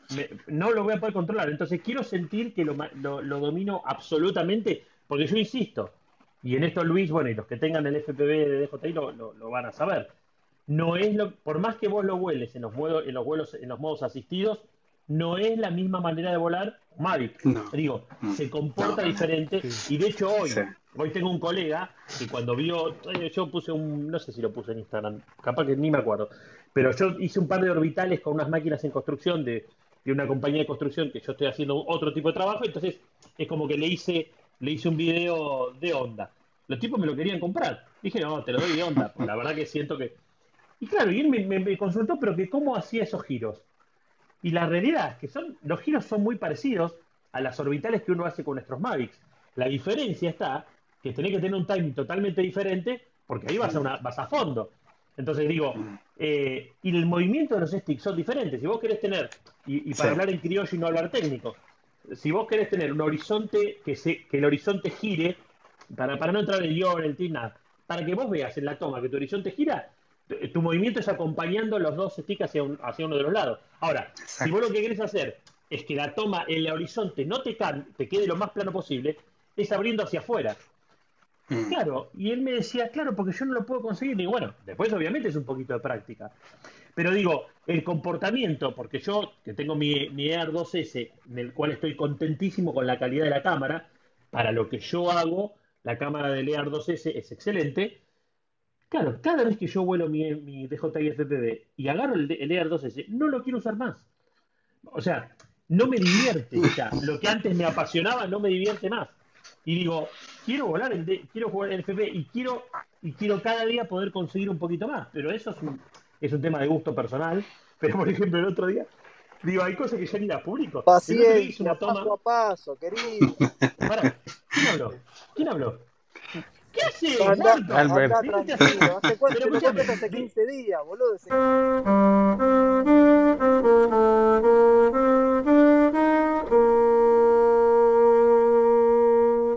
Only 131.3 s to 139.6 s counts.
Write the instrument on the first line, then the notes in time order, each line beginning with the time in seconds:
bassoon
131.30 C4
131.84 G3
132.37 C4
132.84 D4
133.39 C4
133.62 A#3
133.89 A3
134.41 A#3
134.91 C4
135.44 D4
135.92 D#4
136.49 A#3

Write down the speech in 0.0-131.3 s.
no lo voy a poder controlar. Entonces quiero sentir que lo, lo, domino absolutamente, porque yo insisto, y en esto Luis, bueno, y los que tengan el FPV de DJI lo, lo, van a saber. No es lo, por más que vos lo vueles en los, en los vuelos, en los modos asistidos, no es la misma manera de volar Mavic. Digo, se comporta diferente. Y de hecho hoy, hoy tengo un colega que cuando vio, eh, yo puse un, no sé si lo puse en Instagram, capaz que ni me acuerdo, pero yo hice un par de orbitales con unas máquinas en construcción de, una compañía de construcción que yo estoy haciendo otro tipo de trabajo, entonces es como que le hice, le hice un video de onda. Los tipos me lo querían comprar. Dije, no, te lo doy de onda. La verdad que siento que... Y claro, y él me consultó, pero que cómo hacía esos giros. Y la realidad es que son, los giros son muy parecidos a las orbitales que uno hace con nuestros Mavics. La diferencia está que tenés que tener un timing totalmente diferente porque ahí vas a, una, vas a fondo. Entonces digo, eh, y el movimiento de los sticks son diferentes. Si vos querés tener, y, para hablar en criollo y no hablar técnico, si vos querés tener un horizonte que, se, que el horizonte gire, para, para no entrar en guion, en el nada, para que vos veas en la toma que tu horizonte gira, tu movimiento es acompañando los dos sticks hacia, hacia uno de los lados. Ahora, si vos lo que querés hacer es que la toma en el horizonte no te, te quede lo más plano posible, es abriendo hacia afuera. Mm. Claro, y él me decía, claro, porque yo no lo puedo conseguir. Y bueno, después obviamente es un poquito de práctica. Pero digo, el comportamiento, porque yo que tengo mi, mi Air 2S, en el cual estoy contentísimo con la calidad de la cámara, para lo que yo hago, la cámara del Air 2S es excelente. Claro, cada vez que yo vuelo mi, mi DJI FPV y agarro el, el Air 2S, no lo quiero usar más. O sea, no me divierte. ya. Lo que antes me apasionaba no me divierte más. Y digo, quiero volar, el quiero jugar el FP y quiero, y quiero cada día poder conseguir un poquito más. Pero eso es un, es un tema de gusto personal. Pero, por ejemplo, el otro día, digo, hay cosas que ya ni las publico. Paciencia, una toma... paso a paso, querido. ¿quién habló? ¿Quién habló? ¿Qué haces, Albert? ¿Hace cuánto? Pero, hace 15 días, boludo.